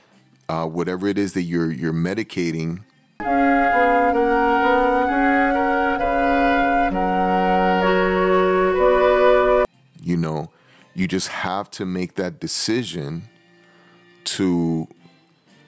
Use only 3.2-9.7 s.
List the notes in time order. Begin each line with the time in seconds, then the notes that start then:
3.20 C#4 G#4 F5
3.72 B3
4.12 A#3 A#4 F#5
4.62 B3
5.07 C#4 G#4
5.54 A#4
5.98 C#3 B4 F5
6.89 F#3 A#4 F#5
7.81 F#4 C#5
8.73 B3 B4 D5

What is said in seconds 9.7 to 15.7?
you know, you just have to make that decision to